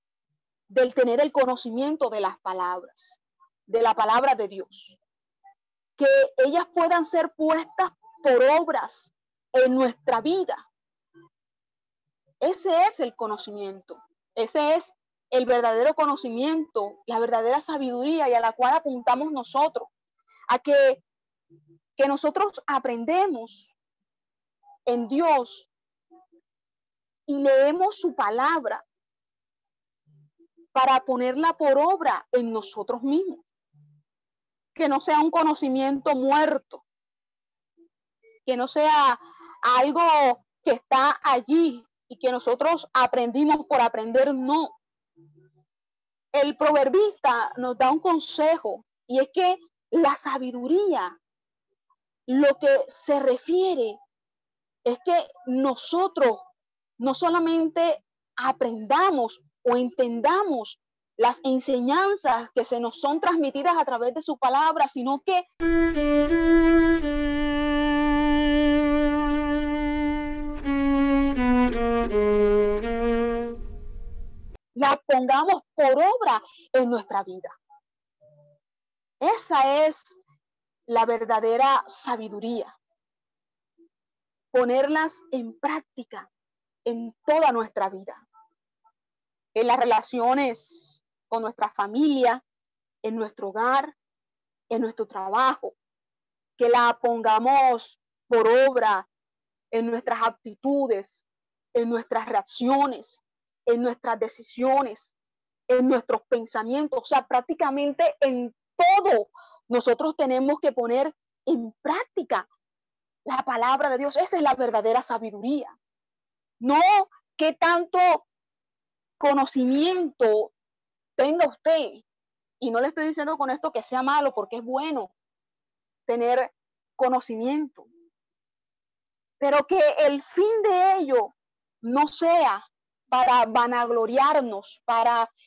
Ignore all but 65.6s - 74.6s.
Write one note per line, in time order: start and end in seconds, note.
65.60 65.95 E4
65.95 66.29 D4
66.29 67.01 E4
67.01 70.62 D4
70.63 71.35 C#4
71.36 71.72 B3
71.73 72.09 A#3
72.09 72.82 G#3
72.82 73.54 A#3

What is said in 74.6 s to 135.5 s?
la pongamos por obra en nuestra vida. Esa es la verdadera sabiduría. Ponerlas en práctica en toda nuestra vida. En las relaciones con nuestra familia, en nuestro hogar, en nuestro trabajo. Que la pongamos por obra en nuestras actitudes, en nuestras reacciones, en nuestras decisiones, en nuestros pensamientos, o sea, prácticamente en todo nosotros tenemos que poner en práctica la palabra de Dios. Esa es la verdadera sabiduría. No que tanto conocimiento tenga usted. Y no le estoy diciendo con esto que sea malo, porque es bueno tener conocimiento. Pero que el fin de ello no sea para vanagloriarnos, para